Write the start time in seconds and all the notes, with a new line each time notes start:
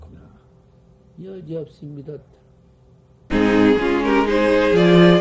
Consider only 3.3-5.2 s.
3.30 G#2 C4 D#4 G#4
3.77 G#3 C#4 F4
4.03 G4 A#4
4.25 D#4 G#4 C5
4.72 F3 F4 D5